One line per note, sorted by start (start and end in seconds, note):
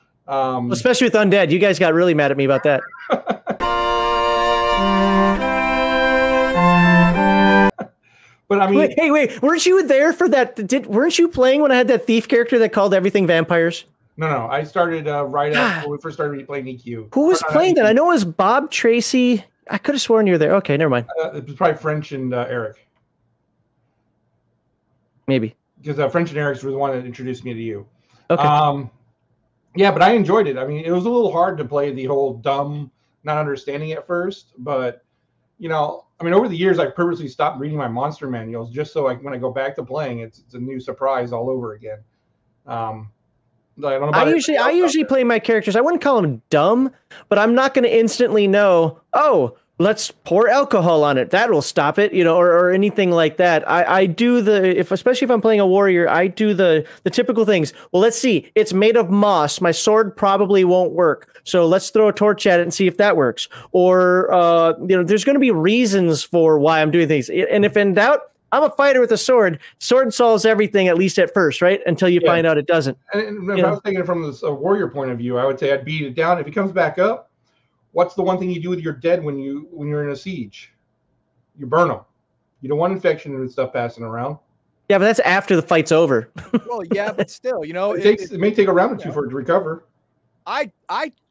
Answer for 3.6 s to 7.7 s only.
3.60 4.76 A#3
3.60 5.36 F4
3.60 5.38 D5
3.60 5.37 A#5
4.76 5.35 G3
5.36 6.54 C4
5.36 6.53 E4
5.36 7.45 C5
5.36 6.54 G5
6.53 7.13 F3
6.53 6.82 F4
6.53 7.13 A5
6.82 7.12 E4
7.14 7.70 G3
7.14 7.70 D4
7.14 7.70 G5
7.45 7.70 B4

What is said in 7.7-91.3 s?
but I mean, wait, hey, wait, weren't you there for that? Did weren't you playing when I had that thief character that called everything vampires? no, no, I started uh, right after we first started playing EQ. Who was Or playing that? I know it was Bob Tracy. I could have sworn you were there. Okay, never mind. Uh, it was probably French and uh, Eric Maybe. because uh, French and Eric were the one that introduced me to you. Okay. Um, yeah, but I enjoyed it. I mean, it was a little hard to play the whole dumb, not understanding at first, but you know, I mean, over the years, I've purposely stopped reading my monster manuals just so like when I go back to playing, it's, it's a new surprise all over again. Um, I don't know. I usually I usually play my characters. I wouldn't call them dumb, but I'm not going to instantly know. Oh, let's pour alcohol on it. That will stop it, you know, or, or anything like that. I, I do the if especially if I'm playing a warrior, I do the the typical things. Well, let's see. It's made of moss. My sword probably won't work. So let's throw a torch at it and see if that works. Or uh, you know, there's going to be reasons for why I'm doing things. And if in doubt, I'm a fighter with a sword. Sword solves everything, at least at first, right? Until you Yeah. find out it doesn't. And, and if You I know. was thinking from this uh, warrior point of view, I would say I'd beat it down. If he comes back up, what's the one thing you do with your dead when you when you're in a siege? You burn them. You don't want infection and stuff passing around. Yeah, but that's after the fight's over. well, yeah, but still, you know, It, it- takes it- it may take a round or two for it to recover. I I